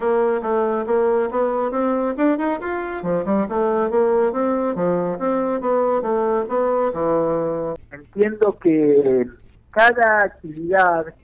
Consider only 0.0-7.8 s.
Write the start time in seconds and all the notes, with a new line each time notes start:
0.00 A#3
0.42 A3
0.86 A#3
1.30 B3
1.71 C4
2.17 D4
2.38 D#4
2.60 F4
3.02 F3
3.25 G3
3.48 A3
3.90 A#3
4.32 C4
4.75 F3
5.19 C4
5.60 B3
6.02 A3
6.49 B3
6.93 E3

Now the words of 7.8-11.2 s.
entiendo que cada actividad,